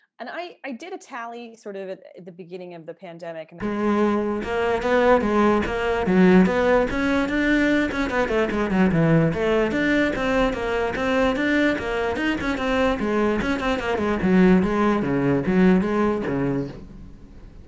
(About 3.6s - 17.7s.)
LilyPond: \new Staff \with { instrumentName = "cello" } { \time 4/4 \tempo 4 = 147 gis2 ais4 b4 | gis4 ais4 fis4 b4 | cis'4 d'4. cis'8 b8 a8 | gis8 fis8 e4 a4 d'4 |
c'4 ais4 c'4 d'4 | ais4 dis'8 cis'8 c'4 gis4 | cis'8 c'8 ais8 gis8 fis4 gis4 | cis4 fis4 gis4 cis4 | }